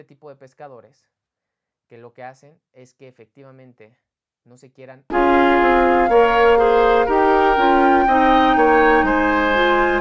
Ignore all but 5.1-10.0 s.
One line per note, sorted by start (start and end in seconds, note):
5.10 5.60 C#4
5.10 6.08 F4
5.10 6.09 G#4
5.10 7.09 F5
5.60 6.08 C4
6.08 7.07 A#3
6.08 6.57 A#4
6.08 6.58 C#5
6.57 7.06 G#4
6.57 7.05 C5
7.05 7.57 D#4
7.05 7.56 G4
7.05 8.04 A#4
7.05 9.04 G5
7.57 8.06 C#4
7.57 8.07 F4
8.07 8.55 C4
8.07 9.54 D#4
8.07 8.56 D#5
8.55 9.03 A#3
8.55 9.05 C#5
9.03 10.01 G#3
9.03 10.01 C5
9.03 10.01 G#5
9.54 10.01 F4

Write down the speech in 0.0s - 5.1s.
tipo de pescadores que lo que hacen es que efectivamente no se quieran